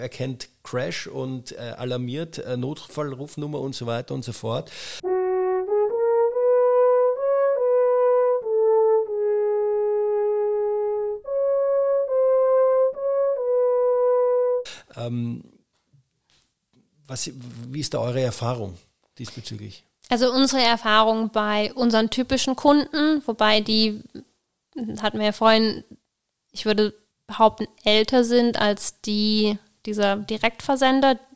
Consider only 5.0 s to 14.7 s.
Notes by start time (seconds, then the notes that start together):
5.03 F#4
5.67 G#4
5.89 A#4
6.31 B4
7.16 C#5
7.56 B4
8.42 A4
9.06 G#4
11.24 C#5
12.07 C5
12.93 C#5
13.36 B4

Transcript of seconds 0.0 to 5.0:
erkennt Crash und äh, alarmiert äh, Notfallrufnummer und so weiter und so fort.